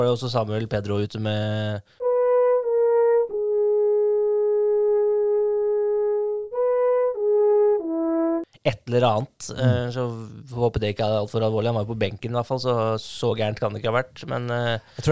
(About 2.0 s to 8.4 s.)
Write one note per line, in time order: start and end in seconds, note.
2.00 2.63 B4
2.63 3.27 A#4
3.29 6.51 G#4
6.51 7.14 B4
7.14 7.79 G#4
7.79 8.43 E4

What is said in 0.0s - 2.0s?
var det også Samuel Pedro ute med